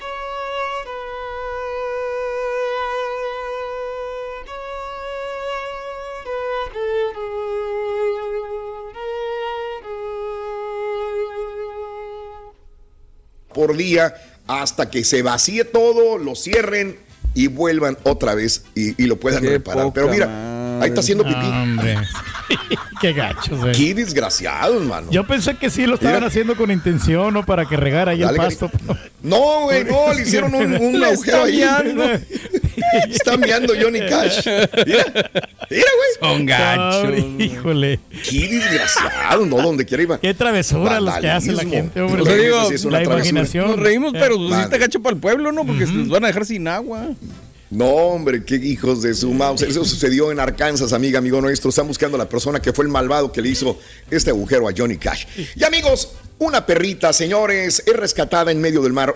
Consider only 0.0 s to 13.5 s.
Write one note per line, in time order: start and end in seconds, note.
0.00 0.85 C#5
0.85 4.43 B4
4.47 6.25 C#5
6.25 6.70 B4
6.73 7.14 A4
7.14 8.93 G#4
8.93 9.81 A#4
9.81 12.50 G#4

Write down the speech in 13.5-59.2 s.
por día hasta que se vacíe todo, lo cierren y vuelvan otra vez y, lo puedan reparar. Pero mira, ahí está haciendo pipí. Hombre. Qué gacho, Qué desgraciado, hermano. Yo pensé que sí lo estaban haciendo con intención, ¿no? Para que regara ahí el pasto. No, güey, no, le hicieron un, un agujero ahí. Está mirando Johnny Cash. Mira, mira, güey. Son gachos. híjole. Qué desgraciado, ¿no? Donde quiera iba. Qué travesura los que hace la gente, hombre. la imaginación. Nos reímos, pero pues, está gacho para el pueblo, ¿no? Porque nos van a dejar sin agua. No, hombre, qué hijos de su mouse. Eso sucedió en Arkansas, amiga, amigo nuestro. Están buscando a la persona que fue el malvado que le hizo este agujero a Johnny Cash. Y amigos, una perrita, señores, es rescatada en medio del mar.